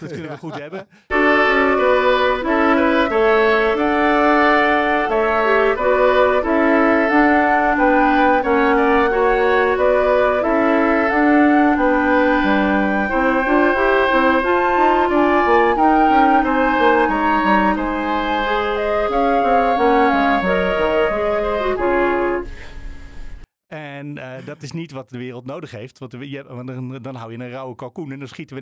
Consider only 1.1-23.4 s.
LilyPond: <<
  \new Staff \with { instrumentName = "flute" } { \time 4/4 \tempo 4 = 90 d''2 e''2 | fis''2 e''4 d''4 | e''4 fis''4 g''4 fis''4~ | fis''4 d''4 e''4 fis''4 |
g''1 | a''4 gis''4 g''4 gis''4 | ais''4 gis''4. dis''8 f''4 | fis''8 f''8 dis''2 cis''4 | }
  \new Staff \with { instrumentName = "oboe" } { \time 4/4 a'4 b'4 a'8 b'8 cis''4 | d''2 cis''4 b'4 | a'2 b'4 cis''8 d''8 | cis''4 b'4 a'2 |
b'2 c''2~ | c''4 d''4 ais'4 c''4 | cis''4 c''2 cis''4~ | cis''2~ cis''8 c''8 gis'4 | }
  \new Staff \with { instrumentName = "clarinet" } { \time 4/4 fis'2 e'4 a'4~ | a'2~ a'8 g'8 fis'4 | e'4 d'2 cis'4 | fis'2 e'4 d'4~ |
d'2 e'8 f'8 g'8 e'8 | f'2 dis'2~ | dis'2 gis'2 | cis'4 ais'4 gis'8. fis'16 f'4 | }
  \new Staff \with { instrumentName = "bassoon" } { \time 4/4 d'8 cis'8 b4 cis'4 a4 | d'2 a4 b4 | cis'4 d'4 b4 ais4~ | ais4 b4 cis'4 d'4 |
b4 g4 c'8 d'8 e'8 c'8 | f'8 dis'8 d'8 ais8 dis'8 cis'8 c'8 ais8 | gis8 g8 gis2 cis'8 c'8 | ais8 gis8 fis8 dis8 gis4 cis4 | }
>>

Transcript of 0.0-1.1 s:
Dat kunnen we goed hebben.